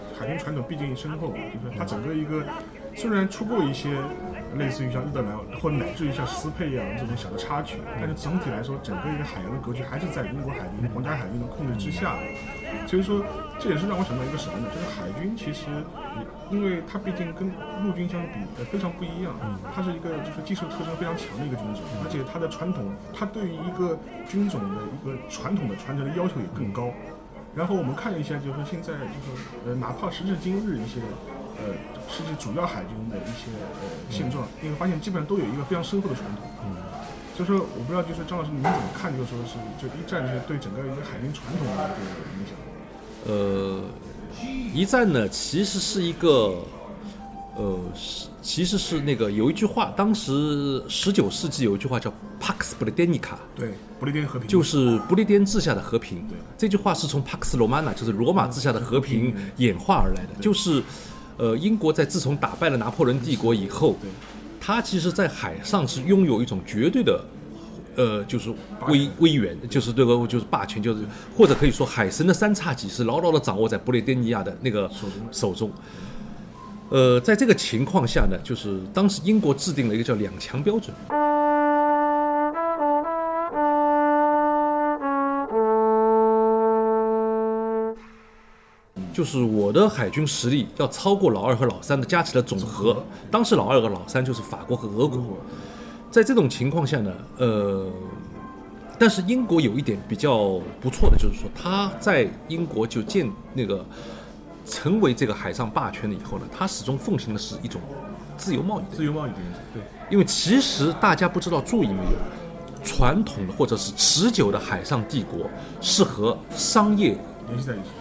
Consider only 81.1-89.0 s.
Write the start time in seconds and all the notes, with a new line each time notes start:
81.10 D4
82.53 E4
82.78 D4
83.03 E4
83.53 D4
84.99 C#4
85.50 A3